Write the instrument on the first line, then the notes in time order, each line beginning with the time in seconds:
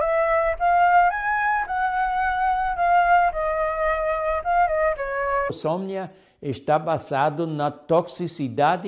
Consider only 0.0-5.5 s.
flute
0.00 E5
0.59 F5
1.10 G#5
1.66 F#5
2.76 F5
3.32 D#5
4.44 F5
4.67 D#5
4.97 C#5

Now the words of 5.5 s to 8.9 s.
insônia está basado na toxicidade